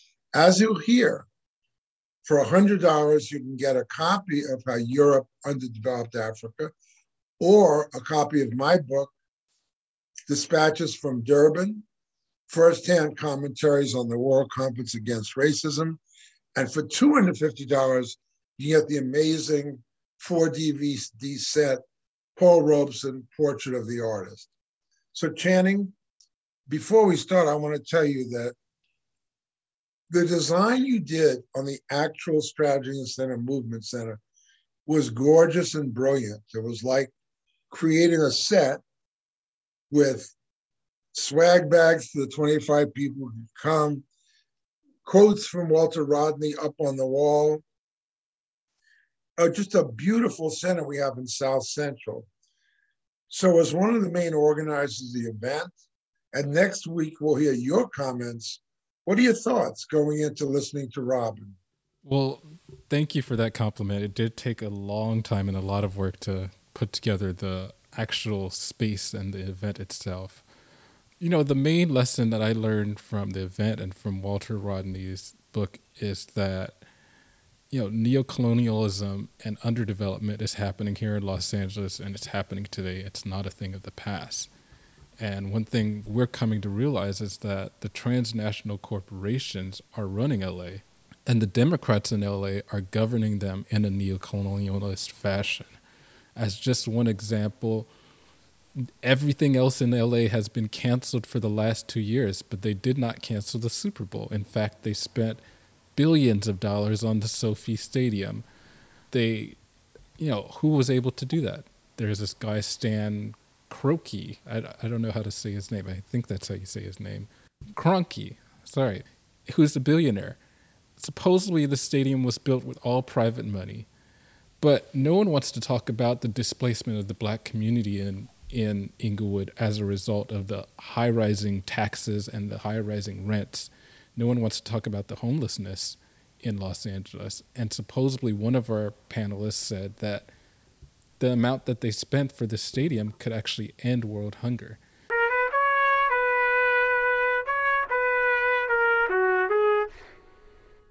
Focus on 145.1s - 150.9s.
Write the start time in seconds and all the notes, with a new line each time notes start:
145.10 A#4
145.29 B4
145.51 C#5
146.09 B4
147.45 C#5
147.89 B4
148.68 A#4
149.09 F#4
149.49 G#4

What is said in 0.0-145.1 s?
As you hear, for $100, you can get a copy of How Europe Underdeveloped Africa or a copy of my book, Dispatches from Durban, firsthand commentaries on the World Conference Against Racism. And for $250, you get the amazing 4 DVD set, Paul Robeson, Portrait of the Artist. So, Channing, before we start, I want to tell you that the design you did on the actual Strategy and Center Movement Center was gorgeous and brilliant. It was like creating a set with swag bags for the 25 people who come, quotes from Walter Rodney up on the wall. Uh, just a beautiful center we have in South Central. So, as one of the main organizers of the event, and next week we'll hear your comments what are your thoughts going into listening to Robin? Well, thank you for that compliment. It did take a long time and a lot of work to put together the actual space and the event itself. You know, the main lesson that I learned from the event and from Walter Rodney's book is that, you know, neocolonialism and underdevelopment is happening here in Los Angeles and it's happening today. It's not a thing of the past. And one thing we're coming to realize is that the transnational corporations are running LA, and the Democrats in LA are governing them in a neocolonialist fashion. As just one example, everything else in LA has been canceled for the last two years, but they did not cancel the Super Bowl. In fact, they spent billions of dollars on the SoFi Stadium. They, you know, who was able to do that? There's this guy, Stan Kroenke. I, I don't know how to say his name. I think that's how you say his name. Kroenke, sorry, who's a billionaire. Supposedly, the stadium was built with all private money, but no one wants to talk about the displacement of the black community in in Inglewood as a result of the high rising taxes and the high rising rents. No one wants to talk about the homelessness in Los Angeles. And supposedly, one of our panelists said that the amount that they spent for the stadium could actually end world hunger.